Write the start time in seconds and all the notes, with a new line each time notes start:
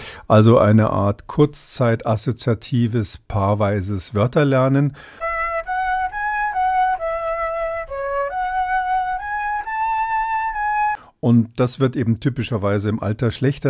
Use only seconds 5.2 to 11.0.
5.20 E5
5.65 F#5
6.11 G#5
6.53 F#5
6.98 E5
7.88 C#5
8.29 F#5
9.18 G#5
9.65 A5
10.53 G#5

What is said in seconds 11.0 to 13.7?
Und das wird eben typischerweise im Alter schlechter.